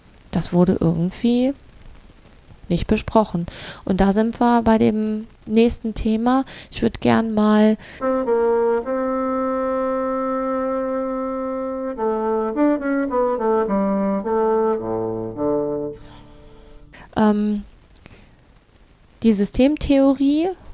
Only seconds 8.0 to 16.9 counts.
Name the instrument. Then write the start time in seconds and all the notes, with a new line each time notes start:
bassoon
8.00 C4
8.25 A#3
8.84 C4
11.96 A3
12.54 D4
12.79 C#4
13.09 B3
13.37 A3
13.67 G3
14.23 A3
14.78 A2
15.35 D3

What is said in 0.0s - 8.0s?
Das wurde irgendwie nicht besprochen. Und da sind wir bei dem nächsten Thema. Ich würde gern mal